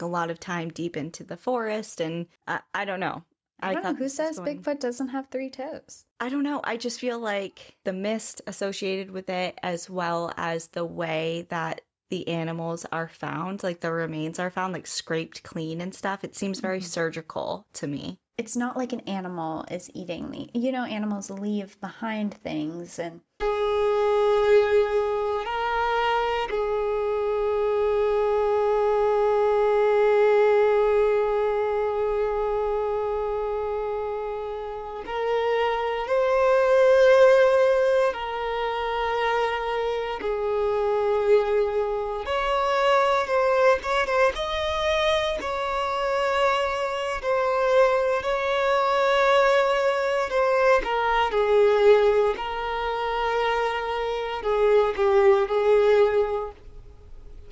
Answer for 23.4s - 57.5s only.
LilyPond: \new Staff \with { instrumentName = "violin" } { \time 4/4 \tempo 4 = 58 gis'2 ais'4 gis'4~ | gis'1~ | gis'2.~ gis'16 ais'8.~ | ais'16 c''2 ais'4.~ ais'16~ |
ais'16 gis'2 cis''4 c''8 cis''16 | c''16 dis''4 cis''4.~ cis''16 c''4 | cis''2 c''8 ais'8 gis'4 | ais'2 gis'8 g'8 gis'4 | }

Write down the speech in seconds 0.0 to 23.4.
a lot of time deep into the forest. And uh, I don't know. I, don't know. Who says going- Bigfoot doesn't have three toes? I don't know. I just feel like the mist associated with it, as well as the way that the animals are found, like the remains are found, like scraped clean and stuff, it seems very Mhm. surgical to me. It's not like an animal is eating the. You know, animals leave behind things, and